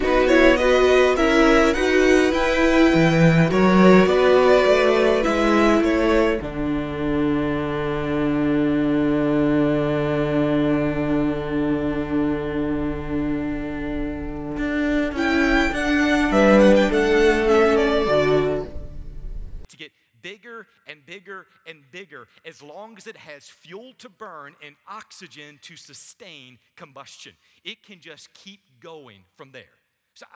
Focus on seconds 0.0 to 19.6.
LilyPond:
<<
  \new Staff \with { instrumentName = "violin" } { \time 4/4 \tempo 4 = 103 b'8 cis''8 dis''4 e''4 fis''4 | g''2 cis''4 d''4~ | d''4 e''4 cis''4 fis''4~ | fis''1~ |
fis''1~ | fis''1~ | fis''2 g''4 fis''4 | e''8 fis''16 g''16 fis''4 e''8 d''4. | }
  \new Staff \with { instrumentName = "violin" } { \time 4/4 fis'4 b'4 ais'4 b'4~ | b'2 ais'4 b'4~ | b'2 a'2~ | a'1~ |
a'1~ | a'1~ | a'1 | b'4 a'2. | }
  \new Staff \with { instrumentName = "viola" } { \time 4/4 dis'8 e'8 fis'4 e'4 fis'4 | e'2 fis'2~ | fis'4 e'2 d'4~ | d'1~ |
d'1~ | d'1~ | d'2 e'4 d'4~ | d'2 cis'4 fis'4 | }
  \new Staff \with { instrumentName = "cello" } { \time 4/4 b2 cis'4 dis'4 | e'4 e4 fis4 b4 | a4 gis4 a4 d4~ | d1~ |
d1~ | d1~ | d4 d'4 cis'4 d'4 | g4 a2 d4 | }
>>